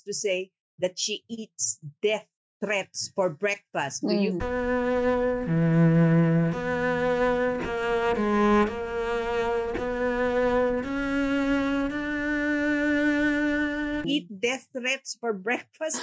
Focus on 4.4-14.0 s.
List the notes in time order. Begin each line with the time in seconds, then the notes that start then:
4.40 B3
5.47 E3
6.52 B3
7.64 A#3
8.15 G#3
8.67 A#3
9.77 B3
10.83 C#4
11.90 D4